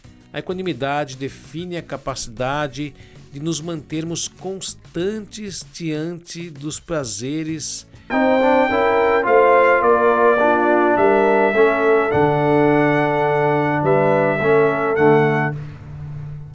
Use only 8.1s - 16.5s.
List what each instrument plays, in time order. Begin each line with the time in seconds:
8.10 tuba C4, trombone D#4, horn C5, trumpet G5
8.41 trombone D4
8.68 tuba C#4, trombone E4, horn A#4
9.22 tuba A3, trombone F4, horn C5, trumpet F5
9.81 tuba A#3, horn A#4, trumpet D5
10.39 trombone D4, horn F4
10.96 tuba G3, horn A#4, trumpet E5
11.53 tuba A3, trombone C#4, horn A4
12.10 tuba D3, trombone D4, trumpet F#5
13.82 tuba G3, horn B4, trumpet E5
14.39 tuba A3, trombone C#4, horn A4
14.95 tuba D3, trombone A3, trumpet F#5